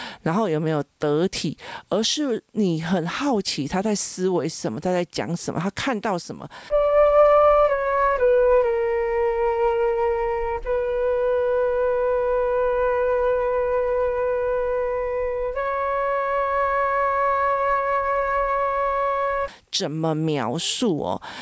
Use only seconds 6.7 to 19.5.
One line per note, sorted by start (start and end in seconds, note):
6.70 7.68 D5
7.68 8.18 C#5
8.18 8.63 B4
8.63 10.59 A#4
10.64 15.54 B4
15.54 19.47 C#5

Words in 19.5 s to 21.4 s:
怎么描述哦。